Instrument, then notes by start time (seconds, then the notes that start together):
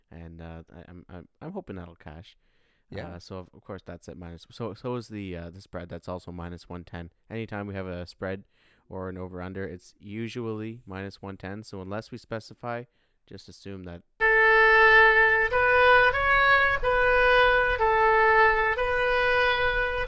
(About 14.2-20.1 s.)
oboe
14.20 A4
15.51 B4
16.12 C#5
16.83 B4
17.79 A4
18.77 B4